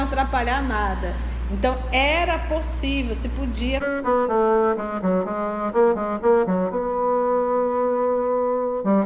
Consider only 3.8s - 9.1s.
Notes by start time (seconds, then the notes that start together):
3.80 C#4
4.04 B3
4.27 A3
4.76 G#3
5.02 F#3
5.24 G#3
5.73 A#3
5.95 G#3
6.22 A#3
6.46 F#3
6.70 B3
8.84 G3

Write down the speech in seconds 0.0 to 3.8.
atrapalhar nada. Então era possível, se podia